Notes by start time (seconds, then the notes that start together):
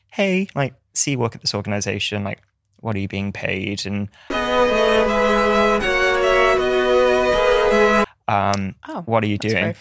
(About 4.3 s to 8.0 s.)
4.30 B3 G#4 B4 D#5
4.69 A3
5.05 G#3 E5
5.80 A#3 F#4 C#5 F#5
6.22 E5
6.55 B3 B4 D#5
7.33 A#3 G#4
7.70 G#3 E5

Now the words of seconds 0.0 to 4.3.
"Hey, like, see you work at this organization, like." What are you being paid, and